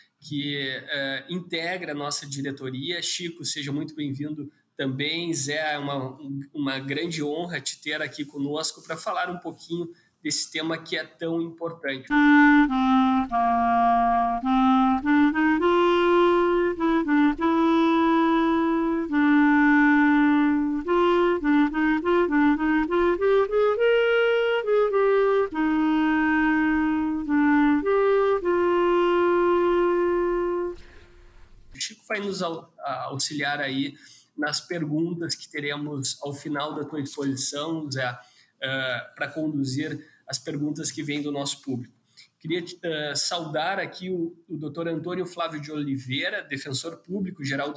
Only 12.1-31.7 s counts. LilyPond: \new Staff \with { instrumentName = "clarinet" } { \time 4/4 \tempo 4 = 103 d'4 c'4 ais2 | c'4 d'8 dis'8 f'2 | e'8 d'8 e'2. | d'2. f'4 |
d'8 dis'8 f'8 d'8 dis'8 f'8 g'8 gis'8 | ais'4. gis'8 g'4 dis'4~ | dis'2 d'4 g'4 | f'1 | }